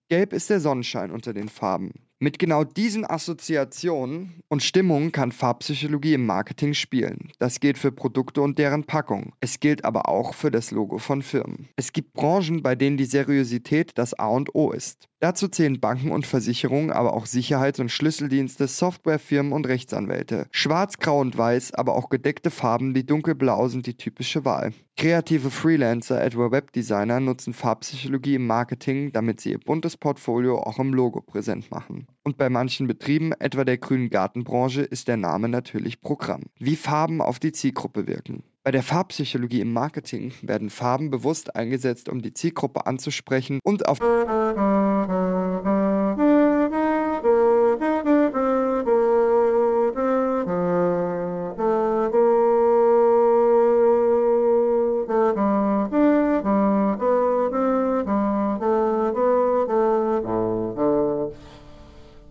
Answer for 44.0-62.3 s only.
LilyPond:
\new Staff \with { instrumentName = "bassoon" } { \time 4/4 \tempo 4 = 111 ais8 a8 g4 fis4 g4 | d'4 dis'4 ais4 dis'8 d'8 | c'4 ais2 c'4 | f2 a4 ais4~ |
ais1~ | ais8 a8 g4 d'4 g4 | b4 c'4 g4 a4 | b4 a4 a,4 d4 | }